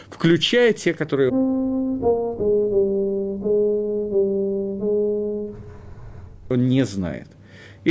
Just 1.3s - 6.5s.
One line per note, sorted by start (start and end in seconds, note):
1.30 2.00 C4
2.02 2.37 A#3
2.38 2.70 G#3
2.70 3.40 G3
3.42 4.10 G#3
4.10 4.79 G3
4.79 5.49 G#3